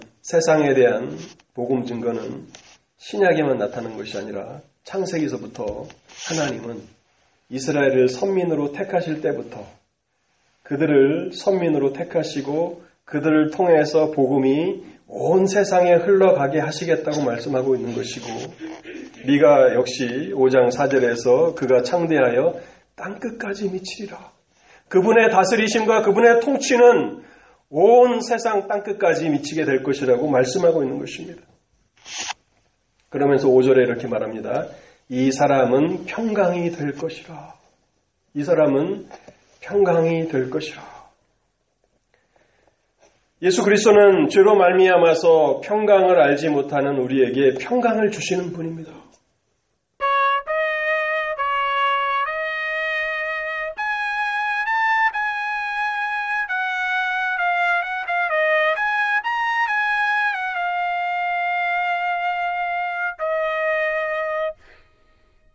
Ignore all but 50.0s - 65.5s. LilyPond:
\new Staff \with { instrumentName = "trumpet" } { \time 4/4 \tempo 4 = 132 cis''4 dis''2 cis''4~ | cis''4 dis''2.~ | dis''16 gis''2 a''4 gis''8.~ | gis''2~ gis''16 fis''4.~ fis''16~ |
fis''16 f''4 fis''8 f''8 dis''4 gis''8.~ | gis''16 ais''4 gis''4. fis''8 f''8.~ | f''1~ | f''4 dis''2. | }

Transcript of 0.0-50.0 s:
세상에 대한 복음 증거는 신약에만 나타난 것이 아니라 창세기서부터 하나님은 이스라엘을 선민으로 택하실 때부터 그들을 선민으로 택하시고 그들을 통해서 복음이 온 세상에 흘러가게 하시겠다고 말씀하고 있는 것이고 미가 역시 5장 4절에서 그가 창대하여 땅 끝까지 미치리라. 그분의 다스리심과 그분의 통치는 온 세상 땅 끝까지 미치게 될 것이라고 말씀하고 있는 것입니다. 그러면서 5절에 이렇게 말합니다. 이 사람은 평강이 될 것이라. 이 사람은 평강이 될 것이라. 예수 그리스도는 죄로 말미암아서 평강을 알지 못하는 우리에게 평강을 주시는 분입니다.